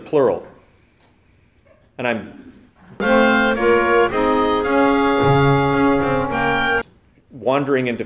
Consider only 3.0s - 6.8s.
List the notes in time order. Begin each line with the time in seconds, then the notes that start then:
3.00 A3 C4 C5 F5
3.55 A#3 F4 A#4 C#5
4.10 C4 D#4 G#4 D#5
4.63 C#4 F5
5.22 C#3
5.72 C#4
6.02 C4
6.30 A#3 A#4 G5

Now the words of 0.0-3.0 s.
plural. And I'm